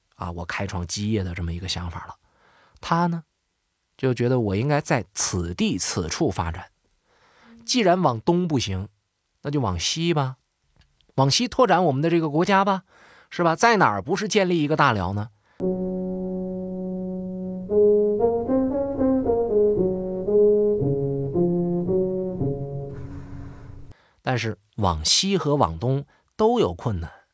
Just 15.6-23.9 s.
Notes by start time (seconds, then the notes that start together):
15.60 F#3
17.69 G#3
18.19 A#3
18.48 C4
18.70 C#4
18.98 C4
19.25 A#3
19.49 G#3
19.76 F#3
20.26 G#3
20.81 C#3
21.34 F3
21.87 F#3
22.40 C#3